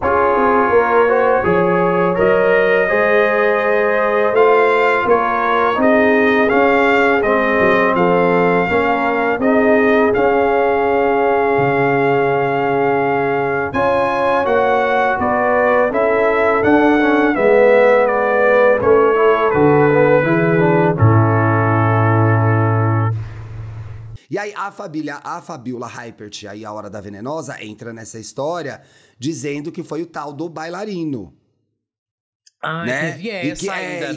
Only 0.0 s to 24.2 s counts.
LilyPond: <<
  \new Staff \with { instrumentName = "trumpet" } { \time 4/4 \tempo 4 = 83 cis''2. dis''4~ | dis''2 f''4 cis''4 | dis''4 f''4 dis''4 f''4~ | f''4 dis''4 f''2~ |
f''2. gis''4 | fis''4 d''4 e''4 fis''4 | e''4 d''4 cis''4 b'4~ | b'4 a'2. | }
  \new Staff \with { instrumentName = "horn" } { \time 4/4 gis'4 ais'8 c''8 cis''2 | c''2. ais'4 | gis'2. a'4 | ais'4 gis'2.~ |
gis'2. cis''4~ | cis''4 b'4 a'2 | b'2~ b'8 a'4. | gis'4 e'2. | }
  \new Staff \with { instrumentName = "trombone" } { \time 4/4 f'4. fis'8 gis'4 ais'4 | gis'2 f'2 | dis'4 cis'4 c'2 | cis'4 dis'4 cis'2~ |
cis'2. f'4 | fis'2 e'4 d'8 cis'8 | b2 cis'8 e'8 fis'8 b8 | e'8 d'8 cis'2. | }
  \new Staff \with { instrumentName = "tuba" } { \time 4/4 cis'8 c'8 ais4 f4 fis4 | gis2 a4 ais4 | c'4 cis'4 gis8 fis8 f4 | ais4 c'4 cis'2 |
cis2. cis'4 | ais4 b4 cis'4 d'4 | gis2 a4 d4 | e4 a,2. | }
>>